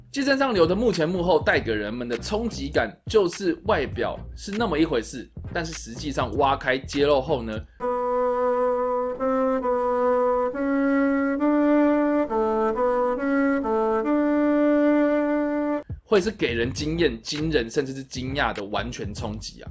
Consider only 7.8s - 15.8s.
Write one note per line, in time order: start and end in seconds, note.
7.80 9.14 B3
9.18 9.61 C4
9.61 10.51 B3
10.52 11.38 C#4
11.38 12.27 D4
12.28 12.73 A3
12.74 13.16 B3
13.16 13.61 C#4
13.62 14.03 A3
14.03 15.82 D4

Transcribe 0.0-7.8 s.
寄生上流的幕前幕后带给人们的冲击感，就是外表是那么一回事，但是实际上挖开揭露后呢？